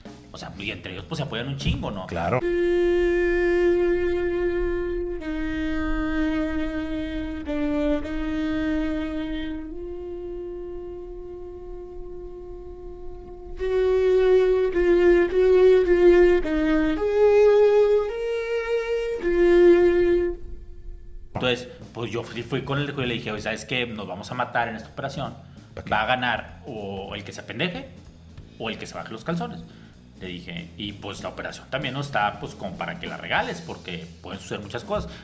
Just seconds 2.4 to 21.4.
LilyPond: \new Staff \with { instrumentName = "viola" } { \time 4/4 \tempo 4 = 107 f'1~ | f'4 dis'2.~ | dis'4 d'4 dis'2~ | dis'4 f'2.~ |
f'1 | fis'2 f'4 fis'4 | f'4 dis'4 gis'2 | ais'2 f'2 | }